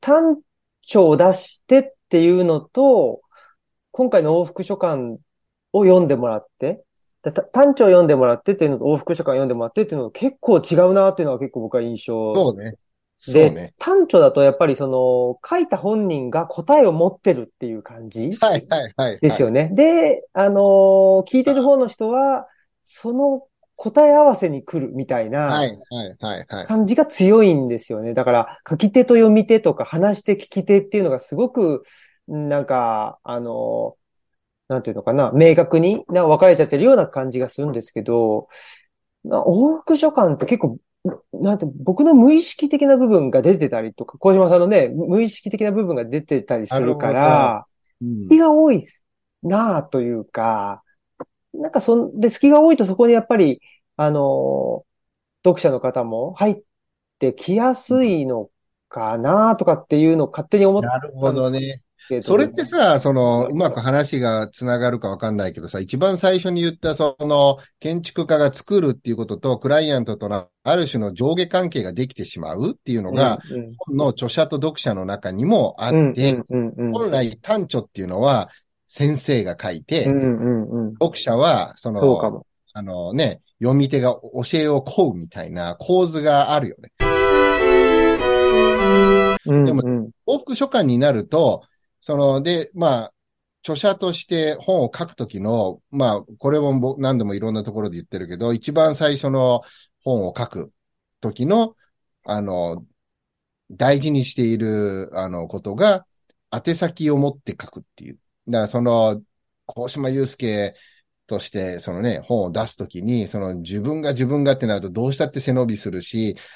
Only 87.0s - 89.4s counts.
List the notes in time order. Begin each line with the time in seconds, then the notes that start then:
87.00 E4 G4 B4 E5
87.29 D4
87.57 C4 F#4 A4
87.88 E4
88.18 B3 F#4 B4 D#5
88.50 A3
88.75 G3 G4 E5